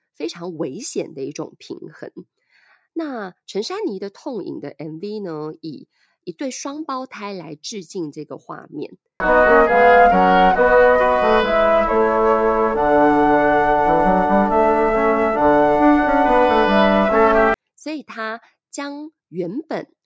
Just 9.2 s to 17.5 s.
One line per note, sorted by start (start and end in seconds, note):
9.20 9.46 B3
9.20 9.45 D#4
9.20 9.64 F#4
9.20 9.68 D#5
9.46 9.68 A#3
9.46 9.67 C#4
9.65 10.10 B3
9.65 10.09 G#4
9.65 10.12 F5
9.72 10.11 G#3
10.10 10.55 F#3
10.10 10.54 C#4
10.10 10.54 A#4
10.10 10.55 F#5
10.54 11.21 B3
10.54 10.99 B3
10.54 10.98 F#4
10.54 11.43 D#5
10.99 11.43 F#4
10.99 11.86 B4
11.21 11.42 A3
11.42 11.86 G#3
11.42 12.74 E4
11.42 11.88 E5
11.86 12.76 A3
11.86 16.23 A4
11.86 12.75 C#5
12.74 13.85 D3
12.74 14.93 D4
12.74 14.50 F#5
13.85 14.04 E3
14.04 14.26 F#3
14.28 14.49 G3
14.49 15.37 A3
14.49 15.37 E5
14.93 15.33 C#4
15.33 15.79 D3
15.33 17.08 D4
15.33 16.68 F#5
15.79 16.01 D4
16.06 16.25 C#4
16.23 16.47 B3
16.23 17.11 B4
16.48 16.66 A3
16.66 17.10 G3
16.66 17.54 E5
17.10 17.54 A3
17.10 17.54 C#4
17.10 17.34 A4
17.34 17.54 G4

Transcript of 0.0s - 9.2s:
非常危险的一种平衡。那陈珊妮的痛饮的 MV 呢，以 一对双胞胎来致敬这个画面，